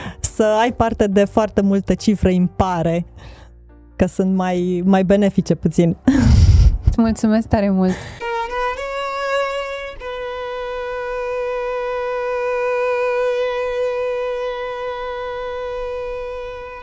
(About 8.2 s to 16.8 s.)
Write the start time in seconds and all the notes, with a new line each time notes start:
8.20 A#4
8.49 B4
8.76 C#5
10.00 B4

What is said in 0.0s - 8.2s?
să ai parte de foarte multe cifre impare, că sunt mai, mai benefice puțin. Îți mulțumesc tare mult.